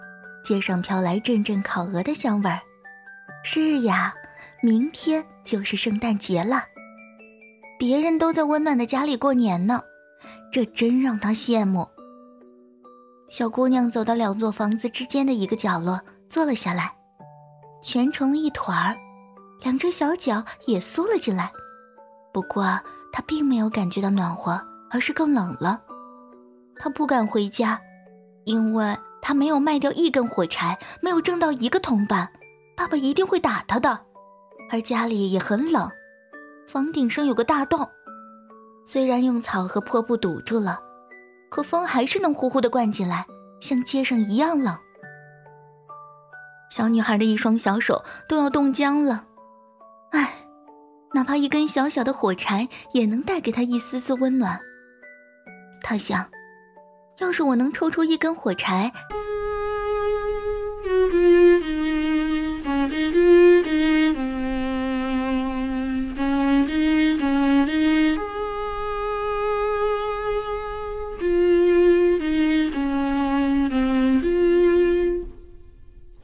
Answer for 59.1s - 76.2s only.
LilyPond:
\new Staff \with { instrumentName = "viola" } { \time 4/4 \tempo 4 = 119 gis'2.~ gis'8 fis'8 | f'4 dis'2 cis'8 dis'8 | f'4 dis'4 c'2~ | c'2 cis'4 dis'4 |
cis'4 dis'4 gis'2~ | gis'1 | f'2 dis'4 cis'4~ | cis'4 c'4 f'2 | }